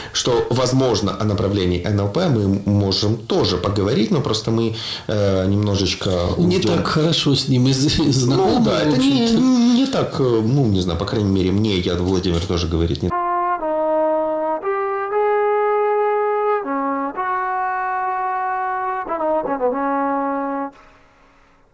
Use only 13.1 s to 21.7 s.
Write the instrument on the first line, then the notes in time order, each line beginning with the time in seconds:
trombone
13.10 F4
13.59 D#4
14.62 G4
15.11 G#4
16.64 C#4
17.16 F#4
19.07 E4
19.19 D#4
19.46 C#4
19.58 B3
19.70 C#4